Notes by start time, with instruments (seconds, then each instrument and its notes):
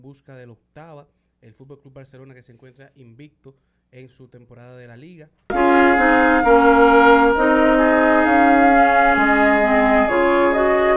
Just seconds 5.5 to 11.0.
5.50 bassoon C#4, clarinet F4, oboe G#4, flute F5
5.97 bassoon C4, clarinet D#4
6.43 bassoon A#3, clarinet C#4, oboe A#4
7.34 bassoon C4, clarinet D#4, flute D#5
7.78 oboe G#4
8.24 bassoon C#4, flute F5
8.71 clarinet C#4
9.16 bassoon G#3, flute D#5
9.62 clarinet C4
10.08 bassoon C#3, clarinet F4, flute C#5
10.52 clarinet F#4, flute D#5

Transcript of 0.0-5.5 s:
busca de la octava. El Fútbol Club Barcelona que se encuentra invicto en su temporada de la liga